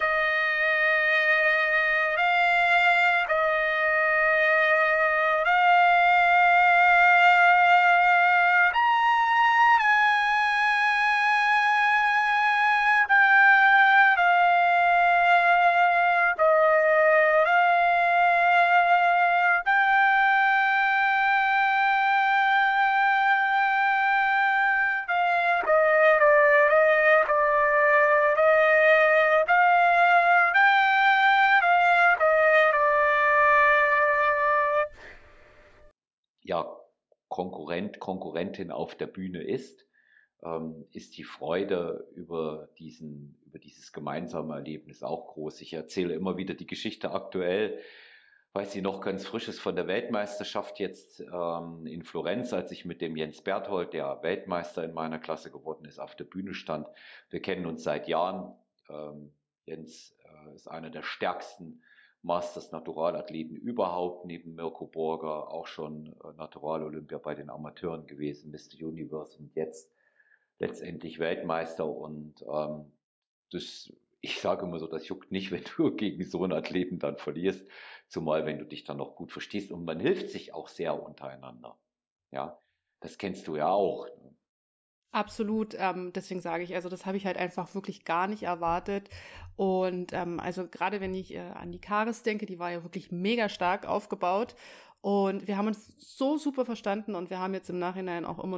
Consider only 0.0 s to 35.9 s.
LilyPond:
\new Staff \with { instrumentName = "trumpet" } { \time 4/4 \tempo 4 = 55 dis''2 f''4 dis''4~ | dis''4 f''2. | ais''4 gis''2. | g''4 f''2 dis''4 |
f''2 g''2~ | g''2. f''8 dis''8 | d''8 dis''8 d''4 dis''4 f''4 | g''4 f''8 dis''8 d''2 | }